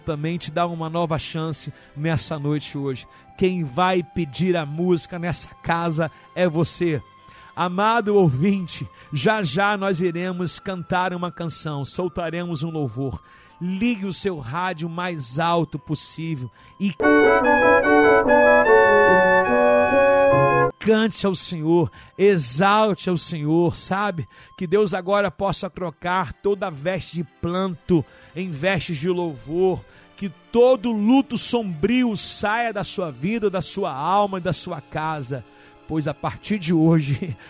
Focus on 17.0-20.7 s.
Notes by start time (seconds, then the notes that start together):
17.00 D4 F#4 A4 F#5
17.23 C#4 E4
17.40 B3 D4 B4 G#5
17.61 C#4 E4
17.82 D4 F#4 A4 F#5
18.03 C#4 E4
18.24 B3 D4 D5 G#5
18.45 E4
18.64 A3 F#4 C#5 A5
18.85 G#3
19.07 F#3
19.44 B3 D5 G#5
19.90 C#4 C#5
20.30 C#3 F4
20.50 B4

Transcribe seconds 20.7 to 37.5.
cante ao Senhor, exalte ao Senhor, sabe? Que Deus agora possa trocar toda veste de planto em vestes de louvor, que todo luto sombrio saia da sua vida, da sua alma e da sua casa pois a partir de hoje